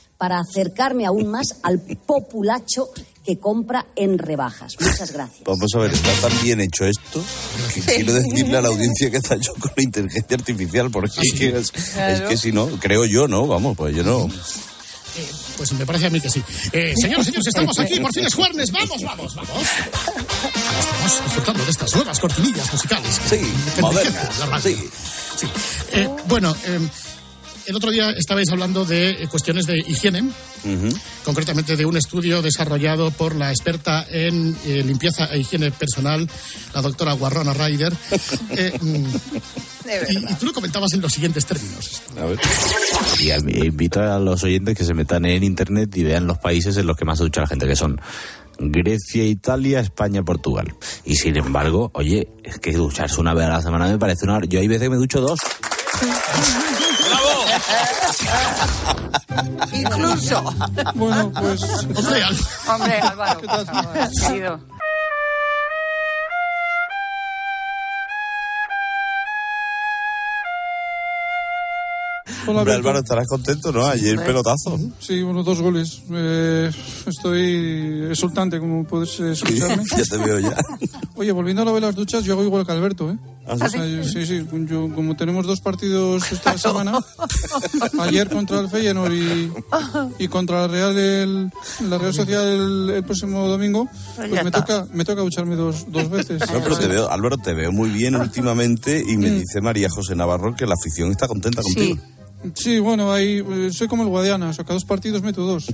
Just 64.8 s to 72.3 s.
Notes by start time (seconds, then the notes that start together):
64.80 D#5
65.10 D5
65.69 D#5
66.29 F5
66.89 G5
68.08 G#5
68.69 G5
69.25 G#5
70.44 F5